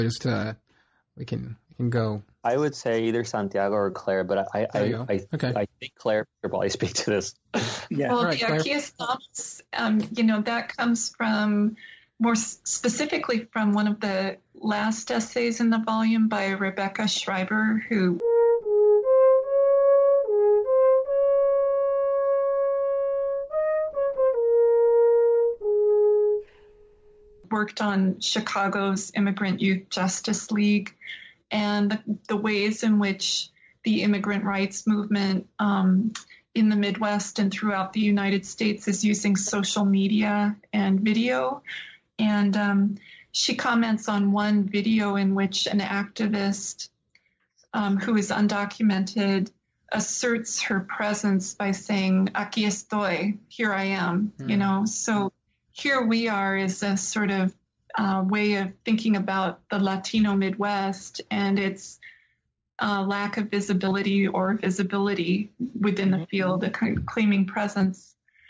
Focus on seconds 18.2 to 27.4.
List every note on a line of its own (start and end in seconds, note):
18.20 18.61 A#4
18.61 19.03 G#4
19.03 19.43 C5
19.43 20.24 C#5
20.24 20.64 G#4
20.64 21.05 C5
21.05 23.50 C#5
23.50 23.91 D#5
23.93 24.14 C#5
24.16 24.34 C5
24.34 25.57 A#4
25.60 26.43 G#4